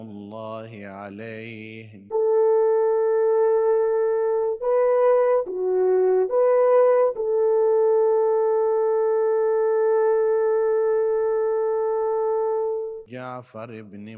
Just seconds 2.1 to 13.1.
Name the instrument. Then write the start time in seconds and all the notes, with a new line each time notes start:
horn
2.10 A4
4.60 B4
5.46 F#4
6.29 B4
7.16 A4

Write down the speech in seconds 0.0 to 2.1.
الله عليه